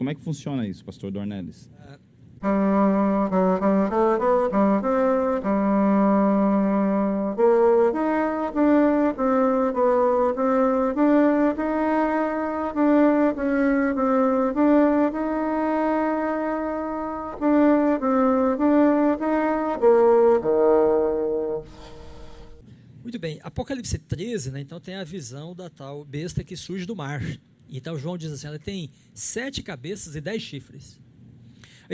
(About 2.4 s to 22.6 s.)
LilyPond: \new Staff \with { instrumentName = "bassoon" } { \time 4/4 \tempo 4 = 100 g4. fis8 g8 a8 b8 g8 | c'4 g2.~ | g16 ais4 dis'4 d'4 c'8.~ | c'16 b4 c'4 d'4 dis'8.~ |
dis'4~ dis'16 d'4 cis'4 c'8.~ | c'16 d'4 dis'2~ dis'8.~ | dis'4 d'4 c'4 d'4 | dis'4 ais4 dis2 | }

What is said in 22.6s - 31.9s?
muito bem. Apocalipse 13, né, então tem a visão da tal besta que surge do mar. Então João diz assim: ela tem sete cabeças e dez chifres. É